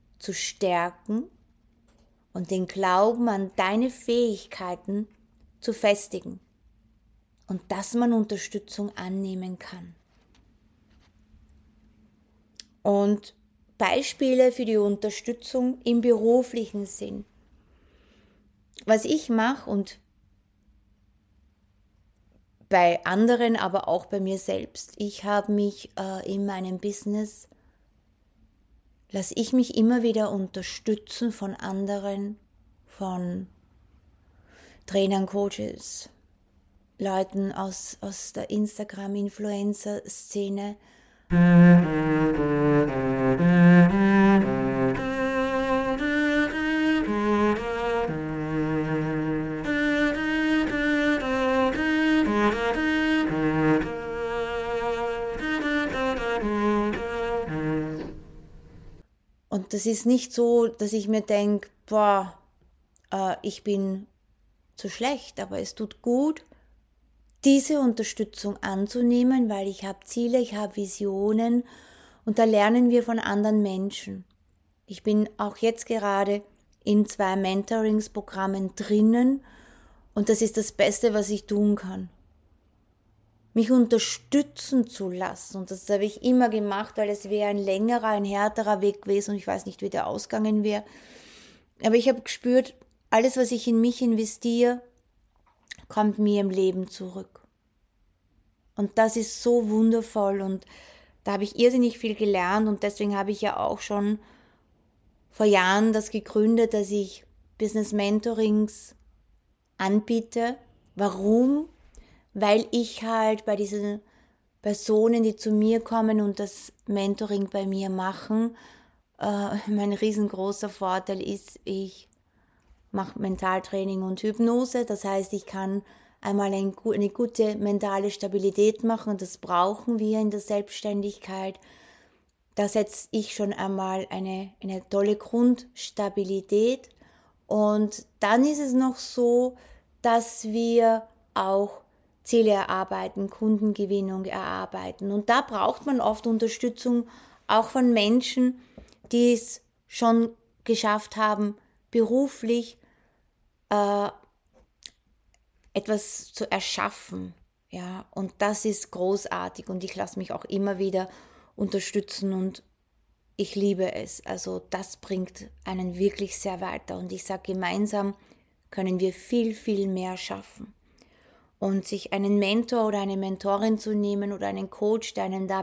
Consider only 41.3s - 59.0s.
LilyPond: \new Staff \with { instrumentName = "cello" } { \time 4/4 \tempo 4 = 115 f4 dis4 d4 c4 | f4 g4 c4 c'4~ | c'4 d'4 dis'4 gis4 | ais4 dis2. |
d'4 dis'4 d'4 c'4 | dis'4 gis8 ais8 dis'4 dis4 | ais2. dis'8 d'8 | c'8 ais8 gis4 ais4 dis4 | }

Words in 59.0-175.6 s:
Und das ist nicht so, dass ich mir denke, boah, äh, ich bin zu schlecht, aber es tut gut, diese Unterstützung anzunehmen, weil ich habe Ziele, ich habe Visionen und da lernen wir von anderen Menschen. Ich bin auch jetzt gerade in zwei Mentoringsprogrammen drinnen und das ist das Beste, was ich tun kann. Mich unterstützen zu lassen und das habe ich immer gemacht, weil es wäre ein längerer, ein härterer Weg gewesen und ich weiß nicht, wie der ausgegangen wäre. Aber ich habe gespürt, alles, was ich in mich investiere, kommt mir im Leben zurück. Und das ist so wundervoll und da habe ich irrsinnig viel gelernt und deswegen habe ich ja auch schon vor Jahren das gegründet, dass ich Business Mentorings anbiete. Warum? Weil ich halt bei diesen Personen, die zu mir kommen und das Mentoring bei mir machen, äh, mein riesengroßer Vorteil ist, ich mache Mentaltraining und Hypnose. Das heißt, ich kann einmal eine gute mentale Stabilität machen das brauchen wir in der Selbstständigkeit. Da setze ich schon einmal eine, eine tolle Grundstabilität und dann ist es noch so, dass wir auch Ziele erarbeiten, Kundengewinnung erarbeiten und da braucht man oft Unterstützung auch von Menschen, die es schon geschafft haben, beruflich äh, etwas zu erschaffen. Ja, und das ist großartig und ich lasse mich auch immer wieder unterstützen und ich liebe es. Also das bringt einen wirklich sehr weiter und ich sage, gemeinsam können wir viel, viel mehr schaffen. Und sich einen Mentor oder eine Mentorin zu nehmen oder einen Coach, der einen da